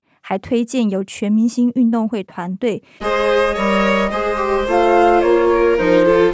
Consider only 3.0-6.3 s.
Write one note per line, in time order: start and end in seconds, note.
3.00 3.56 G#3
3.00 3.56 G#4
3.00 3.54 C5
3.00 4.66 D#5
3.54 4.12 G3
3.54 4.11 A#4
3.54 4.09 C#5
4.10 4.67 G#3
4.10 4.37 G#4
4.10 5.49 C5
4.37 4.64 G4
4.67 5.22 A3
4.67 5.78 F4
4.67 5.20 F5
5.20 5.78 A#3
5.20 5.76 C#5
5.53 6.05 A#4
5.77 6.33 F3
5.77 6.05 D#4
5.77 6.33 C5
6.05 6.33 F4
6.05 6.32 A4